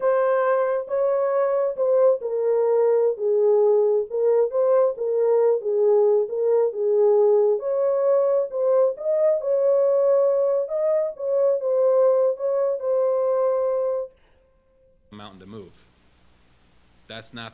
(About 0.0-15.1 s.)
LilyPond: \new Staff \with { instrumentName = "horn" } { \time 4/4 \tempo 4 = 136 c''2 cis''2 | c''4 ais'2~ ais'16 gis'8.~ | gis'4~ gis'16 ais'4 c''4 ais'8.~ | ais'8. gis'4. ais'4 gis'8.~ |
gis'4~ gis'16 cis''2 c''8.~ | c''16 dis''4 cis''2~ cis''8.~ | cis''16 dis''4 cis''4 c''4.~ c''16 | cis''4 c''2. | }